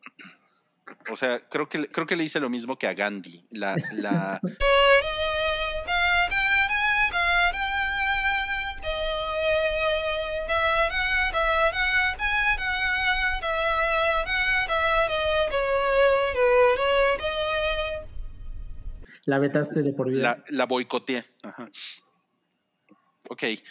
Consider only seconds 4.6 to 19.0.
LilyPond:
\new Staff \with { instrumentName = "violin" } { \time 4/4 \tempo 4 = 143 cis''4 dis''2 f''4 | g''4 gis''4 f''4 g''4~ | g''2 dis''2~ | dis''2 e''4 fis''4 |
e''4 fis''4 gis''4 fis''4~ | fis''4 e''2 fis''4 | e''4 dis''4 cis''2 | b'4 cis''4 dis''2 | }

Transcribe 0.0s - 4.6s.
O sea, creo que, creo que le hice lo mismo que a Gandhi. La, la,